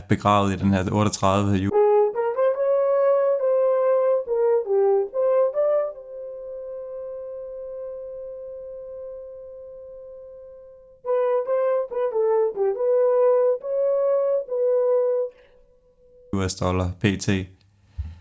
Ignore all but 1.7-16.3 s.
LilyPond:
\new Staff \with { instrumentName = "horn" } { \time 4/4 \tempo 4 = 141 gis'4 ais'8 c''8 cis''2 | c''2 ais'4 g'4 | c''4 d''4 c''2~ | c''1~ |
c''1~ | c''2 b'4 c''4 | b'8 a'4 g'8 b'2 | cis''2 b'2 | }